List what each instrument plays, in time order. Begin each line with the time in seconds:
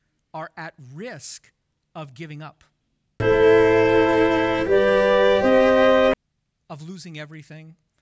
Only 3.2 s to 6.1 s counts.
3.20 tuba A3, cello E4, horn A4, clarinet C5
4.66 tuba G3, cello G4, horn B4, clarinet D5
5.41 tuba C4, horn C5, clarinet D#5